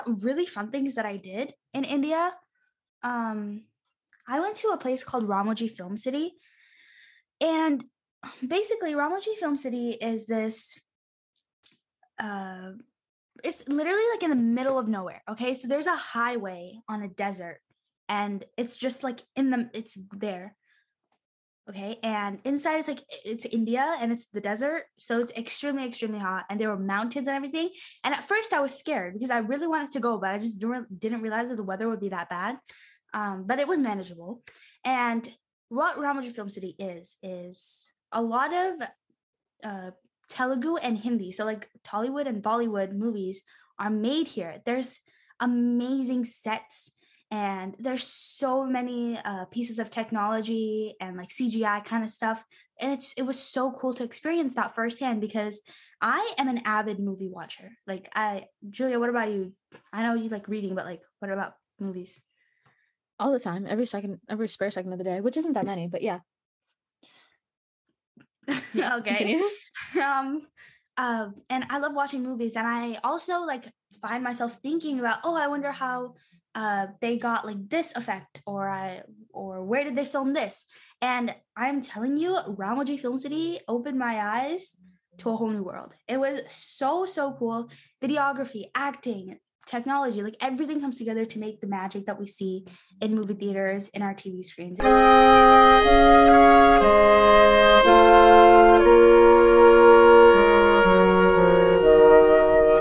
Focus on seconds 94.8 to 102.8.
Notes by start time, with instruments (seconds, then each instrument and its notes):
94.80 bassoon C4, clarinet G#4, oboe D#5, flute G5
95.83 bassoon C#4, flute F5
96.31 oboe C#5
96.80 bassoon G#3, oboe C5, flute D#5
97.84 bassoon A3, clarinet F4, flute F5
98.78 bassoon A#3, oboe A#4, flute C#5
100.33 bassoon G#3
100.82 bassoon F#3, clarinet F#4
101.34 bassoon F3
101.81 bassoon D#3, flute D#5